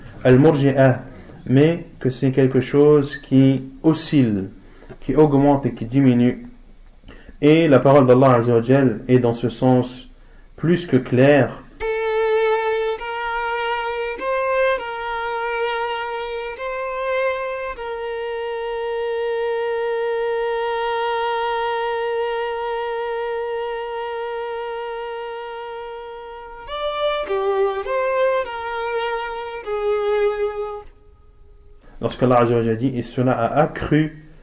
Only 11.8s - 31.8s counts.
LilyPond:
\new Staff \with { instrumentName = "violin" } { \time 4/4 \tempo 4 = 101 a'2 ais'2 | c''4 ais'2. | c''2 ais'2~ | ais'1~ |
ais'1~ | ais'1~ | ais'4 d''4 g'4 c''4 | ais'2 gis'2 | }